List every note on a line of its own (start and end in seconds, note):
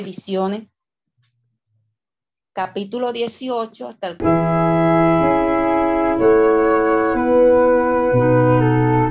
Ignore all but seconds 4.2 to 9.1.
4.20 5.20 E3
4.20 8.13 E4
4.20 6.18 G#4
4.20 6.18 E5
5.20 6.18 C#4
6.18 7.14 A3
6.18 7.15 C#5
6.18 9.11 F#5
7.14 8.12 B3
7.14 8.60 B4
8.12 9.10 B2
8.12 9.11 D#4
8.60 9.10 A4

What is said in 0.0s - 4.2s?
visiones. Capítulo 18 hasta el